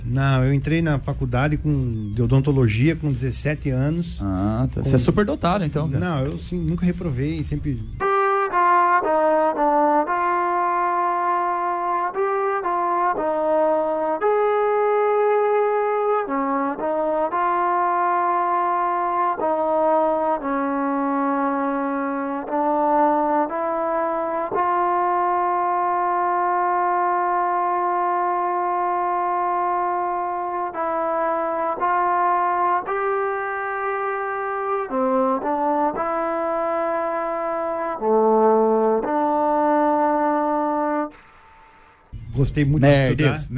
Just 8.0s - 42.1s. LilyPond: \new Staff \with { instrumentName = "trombone" } { \time 4/4 \tempo 4 = 58 g'8 f'8 dis'8 d'8 f'2 | g'8 f'8 dis'4 gis'2 | cis'8 dis'8 f'2 dis'4 | cis'2 d'4 e'4 |
f'1~ | f'2 e'4 f'4 | g'2 c'8 d'8 e'4~ | e'4 a4 d'2 | }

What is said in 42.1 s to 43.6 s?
gostei muito de Nerds, estudar.